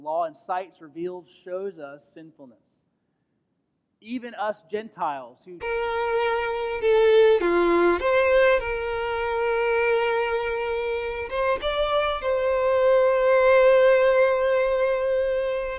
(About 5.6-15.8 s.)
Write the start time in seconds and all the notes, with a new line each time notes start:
5.61 A#4
6.81 A4
7.41 F4
8.00 C5
8.59 A#4
11.29 C5
11.61 D5
12.21 C5